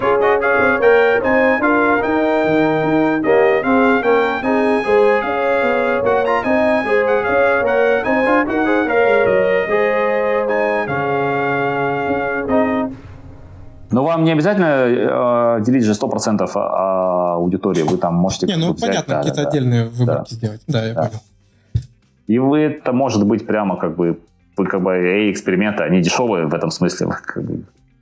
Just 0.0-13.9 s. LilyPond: <<
  \new Staff \with { instrumentName = "trumpet" } { \time 4/4 \tempo 4 = 149 cis''8 dis''8 f''4 g''4 gis''4 | f''4 g''2. | dis''4 f''4 g''4 gis''4~ | gis''4 f''2 fis''8 ais''8 |
gis''4. fis''8 f''4 fis''4 | gis''4 fis''4 f''4 dis''4~ | dis''2 gis''4 f''4~ | f''2. dis''4 | }
  \new Staff \with { instrumentName = "horn" } { \time 4/4 gis'4 cis''2 c''4 | ais'1 | g'4 gis'4 ais'4 gis'4 | c''4 cis''2. |
dis''4 c''4 cis''2 | c''4 ais'8 c''8 cis''2 | c''2. gis'4~ | gis'1 | }
  \new Staff \with { instrumentName = "trombone" } { \time 4/4 f'8 fis'8 gis'4 ais'4 dis'4 | f'4 dis'2. | ais4 c'4 cis'4 dis'4 | gis'2. fis'8 f'8 |
dis'4 gis'2 ais'4 | dis'8 f'8 fis'8 gis'8 ais'2 | gis'2 dis'4 cis'4~ | cis'2. dis'4 | }
  \new Staff \with { instrumentName = "tuba" } { \time 4/4 cis'4. c'8 ais4 c'4 | d'4 dis'4 dis4 dis'4 | cis'4 c'4 ais4 c'4 | gis4 cis'4 b4 ais4 |
c'4 gis4 cis'4 ais4 | c'8 d'8 dis'4 ais8 gis8 fis4 | gis2. cis4~ | cis2 cis'4 c'4 | }
>>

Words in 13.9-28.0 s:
Но вам не обязательно э, делить же 100% аудитории, вы там можете... Не, ну взять, понятно, да, какие-то да, отдельные да, выборки да. сделать. Да, я да. понял. И вы, это может быть прямо как бы, как бы эксперименты, они дешевые в этом смысле, как бы